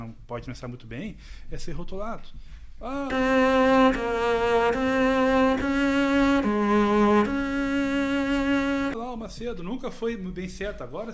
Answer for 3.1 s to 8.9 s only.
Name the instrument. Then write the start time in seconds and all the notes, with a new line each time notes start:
cello
3.10 C4
3.94 A#3
4.73 C4
5.60 C#4
6.43 G#3
7.25 C#4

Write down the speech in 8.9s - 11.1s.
lá o Macedo nunca foi bem certo, agora